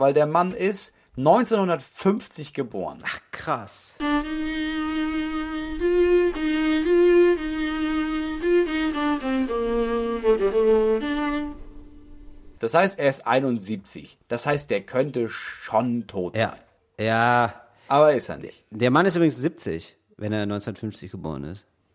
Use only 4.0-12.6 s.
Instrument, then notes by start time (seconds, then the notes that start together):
viola
4.00 D4
4.23 D#4
5.80 F4
6.35 D#4
6.84 F4
7.36 D#4
8.42 F4
8.66 D#4
8.93 D4
9.20 C4
9.48 A#3
10.23 A3
10.39 G3
10.51 A3
11.01 D4